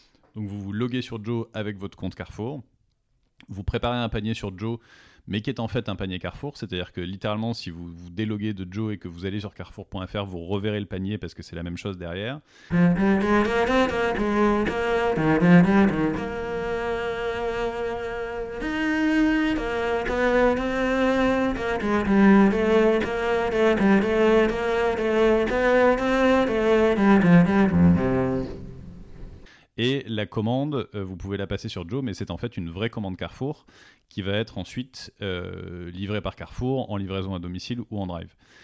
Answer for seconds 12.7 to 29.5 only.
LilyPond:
\new Staff \with { instrumentName = "cello" } { \time 4/4 \tempo 4 = 122 f8 g8 gis8 ais8 c'8 ais8 gis4 | ais4 dis8 f8 g8 dis8 ais4~ | ais1 | dis'2 ais4 b4 |
c'2 ais8 gis8 g4 | a4 ais4 a8 g8 a4 | ais4 a4 b4 c'4 | a4 g8 f8 g8 f,8 c4 | }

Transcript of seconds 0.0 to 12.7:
Donc vous vous loguez sur Joe avec votre compte Carrefour vous préparez un panier sur Joe, mais qui est en fait un panier Carrefour. C'est-à-dire que littéralement, si vous vous déloguez de Joe et que vous allez sur carrefour.fr, vous reverrez le panier parce que c'est la même chose derrière.